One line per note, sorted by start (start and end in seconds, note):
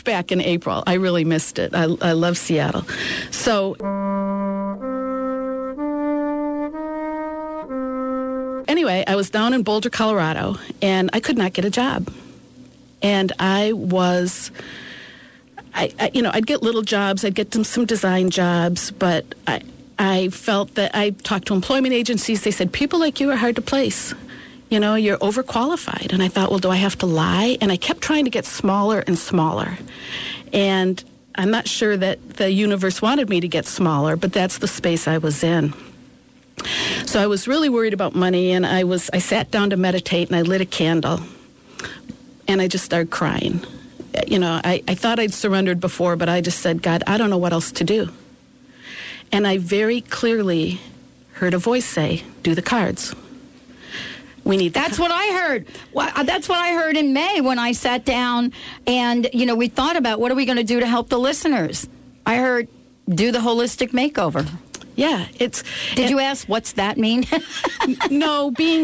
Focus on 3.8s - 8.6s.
3.80 4.77 G3
4.79 5.75 C4
5.75 6.71 D4
6.71 7.67 D#4
7.67 8.63 C4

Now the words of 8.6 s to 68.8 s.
anyway, I was down in Boulder, Colorado, and I could not get a job. And I was. I, I, you know, I'd get little jobs, I'd get some, some design jobs, but I, I felt that I talked to employment agencies. They said, people like you are hard to place. You know, you're overqualified. And I thought, well, do I have to lie? And I kept trying to get smaller and smaller. And I'm not sure that the universe wanted me to get smaller, but that's the space I was in. So I was really worried about money, and I was I sat down to meditate, and I lit a candle, and I just started crying. You know, I, I thought I'd surrendered before, but I just said, God, I don't know what else to do. And I very clearly heard a voice say, Do the cards. We need That's what I heard. Well, uh, that's what I heard in May when I sat down and, you know, we thought about what are we going to do to help the listeners. I heard do the holistic makeover. Yeah, it's. Did it, you ask what's that mean? no, being